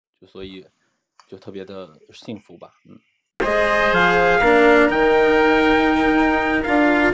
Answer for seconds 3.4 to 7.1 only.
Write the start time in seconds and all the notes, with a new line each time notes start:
3.40 G#3 G#4 C5 D#5
3.92 F3 F5
4.39 A#3 D4 A#4
4.89 D#3 D#4 G5
6.13 D#4
6.63 D4 F4 F5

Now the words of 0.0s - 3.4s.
就所以就特别的幸福吧，嗯，